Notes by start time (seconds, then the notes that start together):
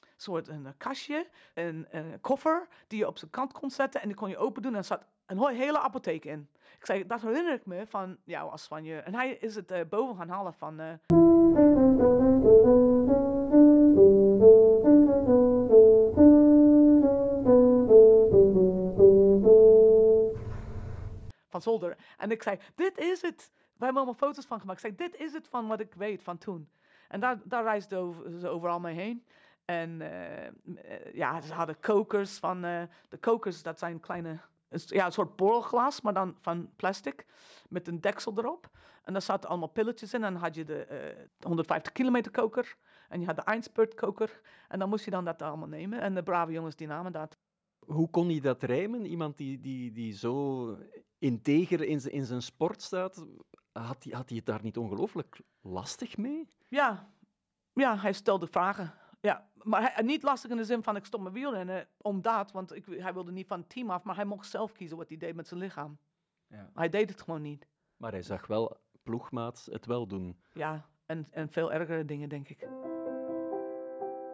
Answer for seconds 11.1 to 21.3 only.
11.10 E4
11.55 D4
11.75 C4
11.99 B3
12.19 C4
12.44 A3
12.63 B3
13.07 C#4
13.51 D4
13.95 G3
14.40 A3
14.83 D4
15.05 C#4
15.26 B3
15.69 A3
16.16 D4
17.01 C#4
17.45 B3
17.87 A3
18.32 G3
18.53 F#3
18.98 G3
19.43 A3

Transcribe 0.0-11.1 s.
soort een kastje, een, een, koffer die je op zijn kant kon zetten en die kon je open doen en zat een hele apotheek in. Ik zei, dat herinner ik me van jou als Spanje. En hij is het uh, boven gaan halen van, uh,